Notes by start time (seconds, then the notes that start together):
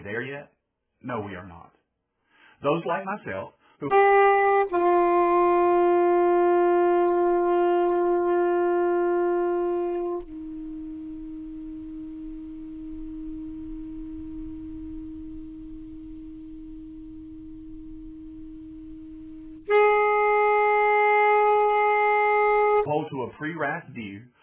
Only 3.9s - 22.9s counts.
3.90 G4
4.69 F4
10.22 D#4
19.68 G#4